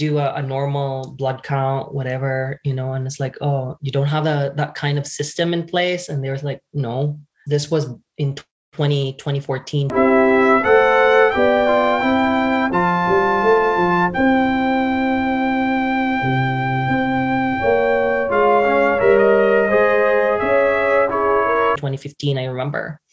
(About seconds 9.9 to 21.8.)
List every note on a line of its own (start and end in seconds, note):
9.90 10.64 C4
9.90 10.60 E4
9.90 10.60 G4
9.90 10.64 E5
10.62 11.34 A3
10.62 11.33 A4
10.62 11.32 C5
10.62 11.30 F#5
11.30 12.02 B3
11.30 11.67 G4
11.30 12.02 D5
11.30 12.70 G5
11.67 12.00 F4
12.00 12.71 C4
12.00 12.70 E4
12.00 17.59 C5
12.71 13.06 F3
12.71 14.11 F4
12.71 14.11 A5
13.07 13.42 G3
13.42 13.76 A3
13.76 14.11 F3
14.11 16.22 C4
14.11 18.28 E4
14.11 18.31 G5
16.22 16.88 C3
16.88 17.57 C4
17.59 18.29 A#3
17.59 19.68 C#5
18.28 18.99 G#3
18.28 18.63 F4
18.28 18.99 F5
18.63 18.98 C#4
18.99 19.70 G3
18.99 19.68 A#4
18.99 19.17 E5
19.18 20.39 D#5
19.68 20.40 G#3
19.68 21.08 G#4
19.68 20.38 C5
20.39 21.76 C#4
20.39 21.09 C#5
20.39 21.08 E5
21.08 21.76 E4
21.08 21.45 G#4
21.08 21.76 C#5
21.45 21.76 A#4